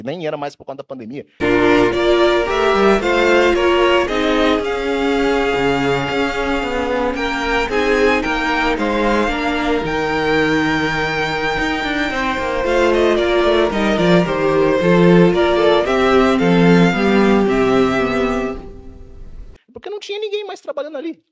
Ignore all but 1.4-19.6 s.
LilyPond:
<<
  \new Staff \with { instrumentName = "violin" } { \time 4/4 \tempo 4 = 112 ais'4 d''4 e''4 f''4 | cis''4 dis''4 f''2~ | f''2~ f''8. g''4 gis''16~ | gis''8. g''4 f''2 g''16~ |
g''1~ | g''4 f''8 dis''8 d''4 dis''8 d''8 | c''2 d''4 e''4 | f''2 e''2 | }
  \new Staff \with { instrumentName = "violin" } { \time 4/4 f'4 ais'2 c''4 | ais'4 gis'2.~ | gis'2~ gis'8. ais'4 gis'16~ | gis'8. ais'4 c''4 ais'4~ ais'16~ |
ais'1 | c''2 ais'2~ | ais'4 a'4 ais'8 a'8 g'4 | a'4 g'2. | }
  \new Staff \with { instrumentName = "viola" } { \time 4/4 d'4 f'4 g'4 f'4~ | f'4 dis'4 cis'2~ | cis'2.~ cis'8. dis'16~ | dis'2~ dis'8. d'4 dis'16~ |
dis'1~ | dis'4 f'2 dis'8 f'8 | g'4 f'2 c'4~ | c'4 b4 c'4 b4 | }
  \new Staff \with { instrumentName = "cello" } { \time 4/4 ais,4 ais4 a8 g8 a4 | ais4 c'4 cis'4.~ cis'16 cis16~ | cis8. cis'4 b4 ais4 c'16~ | c'8. ais4 gis4 ais4 dis16~ |
dis2. dis'8 d'8 | c'8 ais8 a4 ais8 a8 g8 f8 | dis4 f4 ais4 c'4 | f4 g4 c2 | }
>>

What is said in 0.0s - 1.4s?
E nem era mais por conta da pandemia.